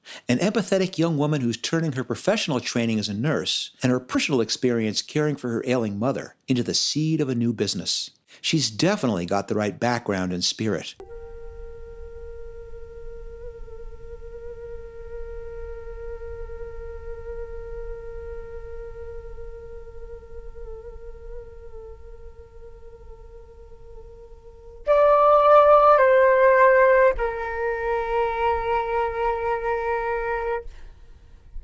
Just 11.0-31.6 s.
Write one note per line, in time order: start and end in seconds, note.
11.00 24.85 A#4
24.87 25.97 D5
25.97 27.13 C5
27.17 30.64 A#4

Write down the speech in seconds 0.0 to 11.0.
an empathetic young woman who's turning her professional training as a nurse and her personal experience caring for her ailing mother into the seed of a new business. She's definitely got the right background and spirit.